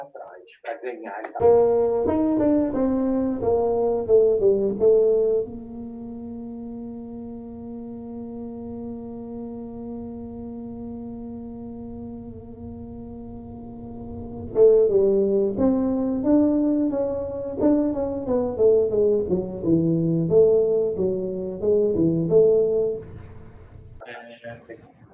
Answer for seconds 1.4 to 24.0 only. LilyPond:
\new Staff \with { instrumentName = "tuba" } { \time 4/4 \tempo 4 = 89 ais4 dis'8 d'8 c'4 ais4 | a8 g8 a4 ais2~ | ais1~ | ais1~ |
ais2.~ ais8 a8 | g4 c'4 d'4 cis'4 | d'8 cis'8 b8 a8 gis8 fis8 e4 | a4 fis4 gis8 e8 a4 | }